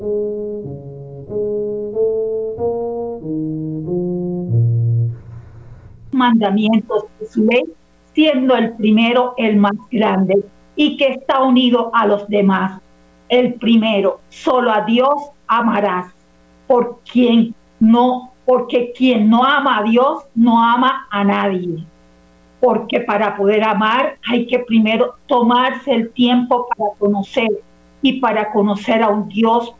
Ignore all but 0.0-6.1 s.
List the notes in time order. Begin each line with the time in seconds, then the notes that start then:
0.00 G#3
0.64 C#3
1.29 G#3
1.93 A3
2.57 A#3
3.21 D#3
3.86 F3
4.48 A#2